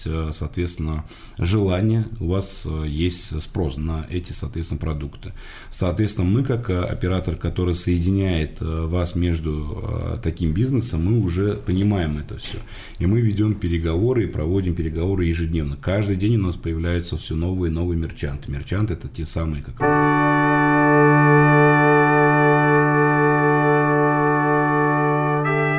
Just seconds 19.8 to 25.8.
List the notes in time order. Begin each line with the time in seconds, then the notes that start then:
19.80 D3 F#4 A4 D5
25.44 G4 E5